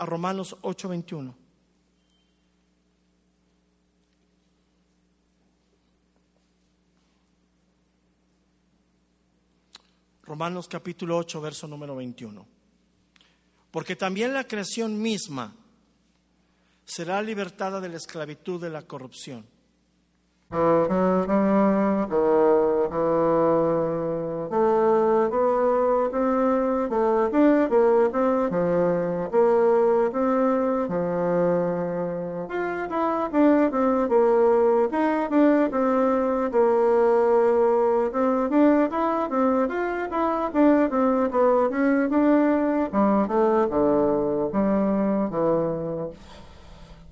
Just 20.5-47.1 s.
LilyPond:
\new Staff \with { instrumentName = "bassoon" } { \time 4/4 \tempo 4 = 75 e8 fis8 g4 dis4 e4~ | e4 a4 b4 c'4 | a8 d'8 ais8 c'8 f4 ais4 | c'4 f2 f'8 e'8 |
d'8 c'8 ais4 dis'8 d'8 c'4 | ais2 c'8 d'8 e'8 c'8 | f'8 e'8 d'8 c'8 b8 cis'8 d'4 | g8 a8 d4 g4 e4 | }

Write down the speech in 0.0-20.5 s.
a Romanos 8:21. Romanos capítulo 8, verso número 21. Porque también la creación misma será libertada de la esclavitud de la corrupción